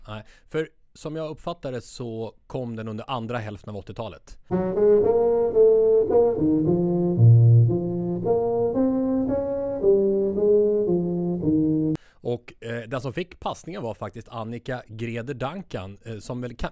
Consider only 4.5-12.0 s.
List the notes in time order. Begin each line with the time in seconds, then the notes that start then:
4.50 F#3
4.75 G#3
5.03 A#3
5.53 A3
6.09 A#3
6.37 D#3
6.66 F3
7.16 A#2
7.68 F3
8.25 A#3
8.73 C4
9.27 C#4
9.81 G3
10.36 G#3
10.86 F3
11.42 D#3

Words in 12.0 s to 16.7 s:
Och eh, den som fick passningen var faktiskt Annika Greder Duncan eh, som väl kan,